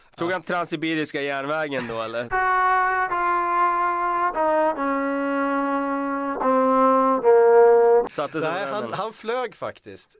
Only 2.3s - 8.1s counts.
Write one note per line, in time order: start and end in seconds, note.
2.31 3.10 F#4
3.10 4.33 F4
4.34 4.75 D#4
4.75 6.39 C#4
6.41 7.21 C4
7.21 8.03 A#3